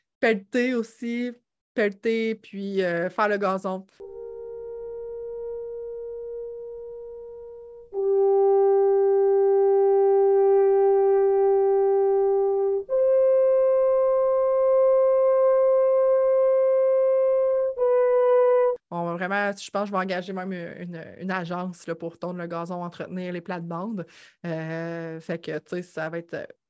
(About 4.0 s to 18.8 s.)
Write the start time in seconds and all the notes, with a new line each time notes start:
4.00 A#4
7.93 G4
12.88 C5
17.77 B4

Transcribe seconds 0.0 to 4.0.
pelleter aussi, pelleter, puis faire le gazon.